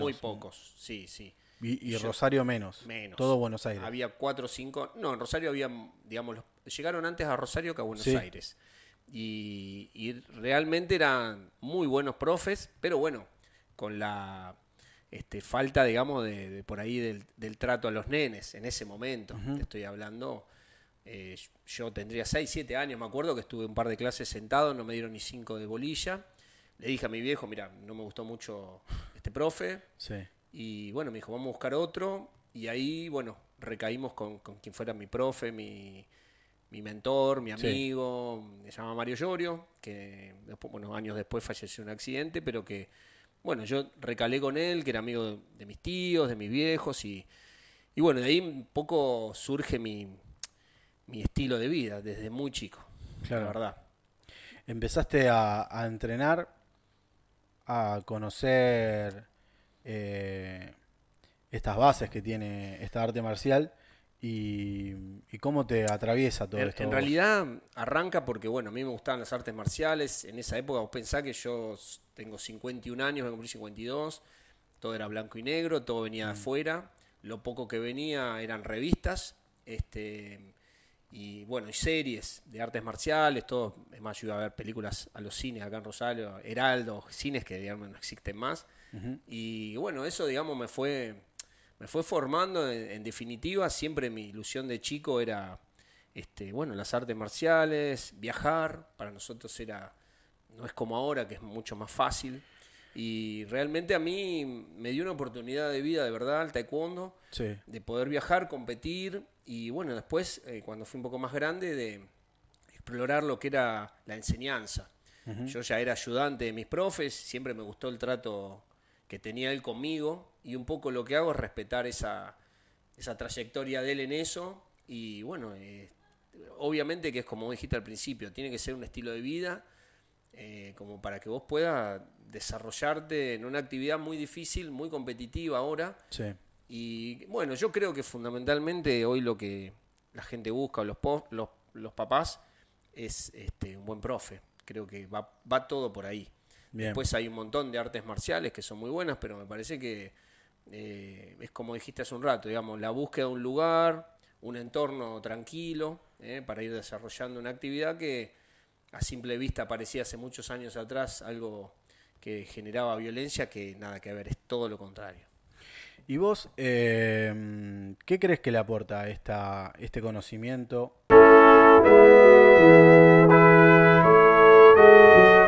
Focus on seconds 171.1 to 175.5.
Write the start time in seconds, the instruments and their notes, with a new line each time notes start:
171.10 tuba A3, trombone C#4, horn E4, trumpet A4
171.82 tuba G#3, trombone B3, trumpet E5
172.20 horn F#4
172.56 tuba E3, horn G#4
173.29 trombone E4, trumpet B4
174.02 tuba A3, horn A4, trumpet C#5
174.75 tuba G#3, trombone F#4, trumpet D#5
175.14 tuba F#3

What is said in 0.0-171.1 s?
Muy pocos, sí, sí. Y, Rosario menos. Menos. Todo Buenos Aires. Había cuatro o cinco... No, en Rosario había, digamos, llegaron antes a Rosario que a Buenos Aires. Y, realmente eran muy buenos profes, pero bueno, con la este, falta, digamos, de, por ahí del, trato a los nenes en ese momento. estoy hablando eh, yo tendría 6, 7 años, me acuerdo que estuve un par de clases sentado, no me dieron ni 5 de bolilla. Le dije a mi viejo, mira, no me gustó mucho este profe. Y bueno, me dijo, vamos a buscar otro. Y ahí, bueno, recaímos con, quien fuera mi profe, mi, mentor, mi amigo, se llama Mario Llorio, que después, bueno, años después falleció en un accidente, pero que, bueno, yo recalé con él, que era amigo de, mis tíos, de mis viejos, y, y bueno, de ahí un poco surge mi, mi estilo de vida desde muy chico. Claro. La verdad. Empezaste a, entrenar, a conocer eh, estas bases que tiene esta arte marcial y, cómo te atraviesa todo esto. En realidad arranca porque, bueno, a mí me gustaban las artes marciales. En esa época vos pensás que yo tengo 51 años, me cumplí 52, todo era blanco y negro, todo venía de mm. afuera. Lo poco que venía eran revistas. Este, y bueno, y series de artes marciales, todo, es más, yo iba a ver películas a los cines acá en Rosario, Heraldo, cines que digamos no existen más. Y bueno, eso digamos me fue, me fue formando, en, definitiva, siempre mi ilusión de chico era, este, bueno, las artes marciales, viajar, para nosotros era, no es como ahora, que es mucho más fácil. Y realmente a mí me dio una oportunidad de vida, de verdad, el taekwondo, de poder viajar, competir y bueno, después, eh, cuando fui un poco más grande, de explorar lo que era la enseñanza. Yo ya era ayudante de mis profes, siempre me gustó el trato que tenía él conmigo y un poco lo que hago es respetar esa, esa trayectoria de él en eso y bueno, eh, obviamente que es como dijiste al principio, tiene que ser un estilo de vida eh, como para que vos puedas desarrollarte en una actividad muy difícil, muy competitiva ahora. Sí. Y bueno, yo creo que fundamentalmente hoy lo que la gente busca, los, los, los papás, es este, un buen profe. Creo que va, va todo por ahí. Después hay un montón de artes marciales que son muy buenas, pero me parece que eh, es como dijiste hace un rato, digamos, la búsqueda de un lugar, un entorno tranquilo, eh, para ir desarrollando una actividad que a simple vista parecía hace muchos años atrás algo que generaba violencia, que nada que ver, es todo lo contrario. ¿Y vos eh, qué crees que le aporta esta, este conocimiento